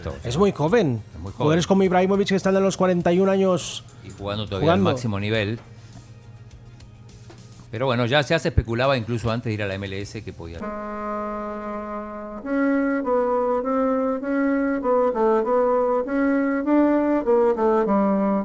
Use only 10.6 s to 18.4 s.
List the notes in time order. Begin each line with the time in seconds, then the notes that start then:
10.60 G#3
12.43 C#4
13.03 B3
13.62 C4
14.21 C#4
14.81 B3
15.13 A3
15.43 B3
16.05 C#4
16.64 D4
17.24 A#3
17.55 A3
17.85 G3